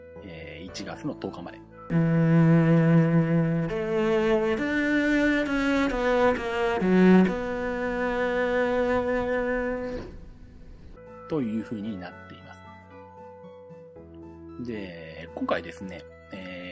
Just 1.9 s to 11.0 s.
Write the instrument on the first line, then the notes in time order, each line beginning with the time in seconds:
cello
1.90 E3
3.69 A3
4.57 D4
5.46 C#4
5.90 B3
6.36 A#3
6.80 F#3
7.27 B3